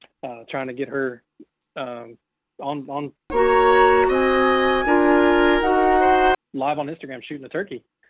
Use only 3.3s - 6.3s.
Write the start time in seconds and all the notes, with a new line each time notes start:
3.30 A#3 F#4 C#5 A#5
4.08 C4 D#5 G#5
4.85 D4 F4 A#4
5.60 D#4 F#4 F#5
6.00 C5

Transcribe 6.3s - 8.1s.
live on Instagram shooting a turkey.